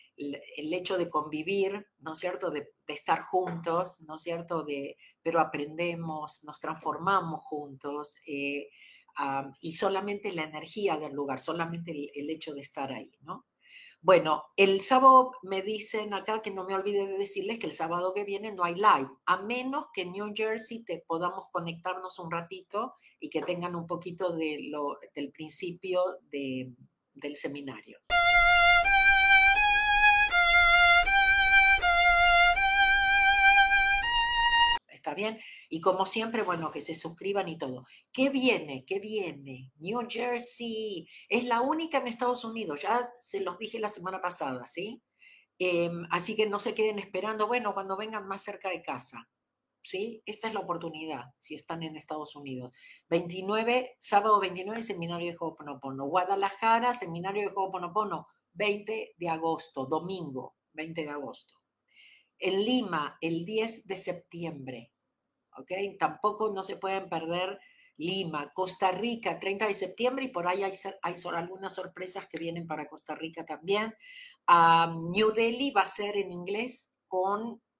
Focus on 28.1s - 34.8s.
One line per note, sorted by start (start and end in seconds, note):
28.10 28.84 F5
28.84 29.55 G5
29.55 30.29 G#5
30.31 31.05 F5
31.05 31.79 G5
31.81 32.55 F5
32.55 34.02 G5
34.02 34.76 A#5